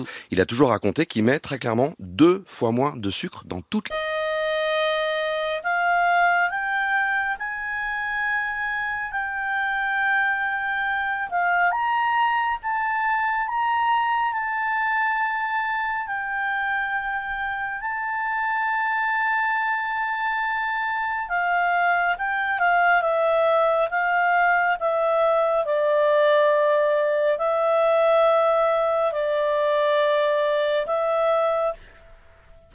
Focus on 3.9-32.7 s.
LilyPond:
\new Staff \with { instrumentName = "clarinet" } { \time 4/4 \tempo 4 = 69 dis''2 f''4 g''4 | gis''2 g''2~ | g''8 f''8 ais''4 a''4 ais''4 | a''2 g''2 |
a''1 | f''4 g''8 f''8 e''4 f''4 | e''4 d''2 e''4~ | e''4 d''2 e''4 | }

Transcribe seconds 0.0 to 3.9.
Mhm. Il a toujours raconté qu'il met très clairement deux fois moins de sucre dans toutes